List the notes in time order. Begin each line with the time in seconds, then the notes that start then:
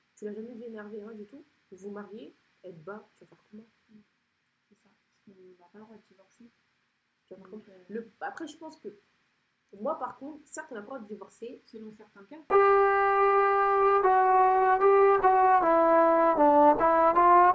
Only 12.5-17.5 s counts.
12.50 G4
14.03 F#4
14.80 G4
15.22 F#4
15.62 E4
16.36 D4
16.79 E4
17.15 F4